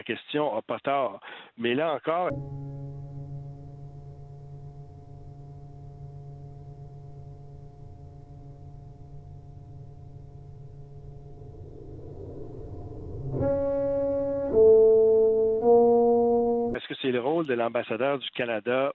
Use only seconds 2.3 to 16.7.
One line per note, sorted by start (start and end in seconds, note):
2.30 13.39 C#3
13.39 14.50 C#4
14.51 15.61 A3
15.61 16.72 A#3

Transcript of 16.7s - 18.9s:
est-ce que c'est le rôle de l'ambassadeur du Canada